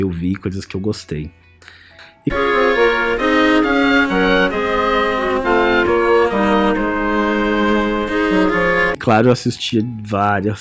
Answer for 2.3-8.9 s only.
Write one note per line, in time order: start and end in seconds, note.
2.30 2.50 C#4
2.30 3.19 F4
2.30 2.76 G#4
2.30 3.17 C#5
2.53 2.75 C4
2.75 3.17 A#3
2.75 3.19 A#4
3.17 3.62 C4
3.17 3.64 D#4
3.17 4.08 G#4
3.17 3.61 D#5
3.63 4.51 C#4
3.63 4.08 C#4
3.63 4.07 F5
4.09 4.52 F#3
4.09 4.50 A#4
4.09 4.50 F#5
4.50 5.41 G#3
4.50 5.84 C4
4.50 5.16 G#4
4.50 5.39 D#5
5.17 5.39 F#4
5.42 5.86 A3
5.42 6.31 F4
5.42 5.86 F5
5.86 6.30 A#3
5.86 6.75 A#3
5.86 6.28 C#5
6.28 6.75 G3
6.28 8.08 D#4
6.28 6.73 D#5
6.75 8.29 G#3
6.75 8.08 G#3
6.75 8.52 C5
8.08 8.49 D#4
8.08 8.95 G#4
8.29 8.52 F#3
8.49 8.95 F3
8.49 8.93 F4
8.49 8.95 C#5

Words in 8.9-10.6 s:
claro, eu assisti várias